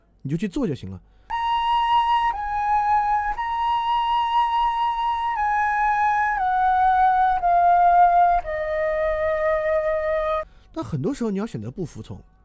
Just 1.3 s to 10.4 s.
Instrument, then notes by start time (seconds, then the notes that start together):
flute
1.30 A#5
2.32 G#5
3.36 A#5
5.35 G#5
6.37 F#5
7.40 F5
8.43 D#5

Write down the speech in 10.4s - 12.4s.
但很多时候你要选择不服从，